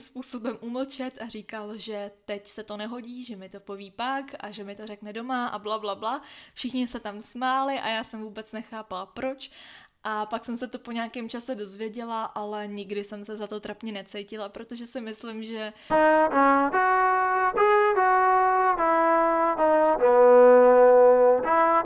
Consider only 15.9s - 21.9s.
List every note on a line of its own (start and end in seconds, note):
15.90 16.31 D#4
16.31 16.72 C#4
16.72 17.54 F#4
17.56 17.95 G#4
17.95 18.77 F#4
18.77 19.57 E4
19.57 19.98 D#4
19.99 21.43 B3
21.44 21.85 E4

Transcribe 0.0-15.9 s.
způsobem umlčet a říkal, že teď se to nehodí, že mi to poví pak a že mi to řekne doma a bla bla bla. Všichni se tam smáli a já jsem vůbec nechápala proč a pak jsem se to po nějakém čase dozvěděla, ale nikdy jsem se za to trapně necítila, protože si myslím, že